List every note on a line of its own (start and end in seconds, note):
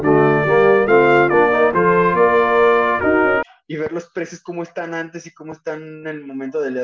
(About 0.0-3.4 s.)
0.00 0.43 D3
0.00 0.46 A3
0.00 0.45 F#4
0.00 0.87 D5
0.45 0.86 G3
0.45 0.87 A#3
0.45 0.86 G4
0.86 1.29 A3
0.86 1.30 C4
0.86 1.50 F4
0.86 1.29 F5
1.29 1.73 A#3
1.29 1.51 D4
1.29 1.72 D5
1.51 1.73 D#4
1.51 1.73 A#4
1.73 2.13 F3
1.73 3.02 F4
1.73 2.16 A4
1.73 2.15 C5
2.13 2.99 A#3
2.13 2.99 A#4
2.13 3.00 D5
2.99 3.43 D#4
2.99 3.24 D#4
2.99 3.42 F#4
2.99 3.43 A#4
3.24 3.43 C#4